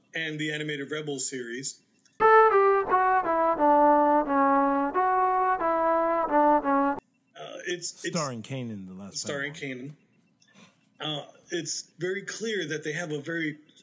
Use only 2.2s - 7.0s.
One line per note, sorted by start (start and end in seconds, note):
2.20 2.51 A4
2.51 2.85 G4
2.90 3.24 F#4
3.24 3.57 E4
3.57 4.25 D4
4.25 4.93 C#4
4.94 5.59 F#4
5.59 6.28 E4
6.28 6.62 D4
6.62 6.96 C#4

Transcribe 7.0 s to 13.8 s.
Uh, it's it's Starring Kanan, the last starring Padawan. Kanan. Uh, it's very clear that they have a very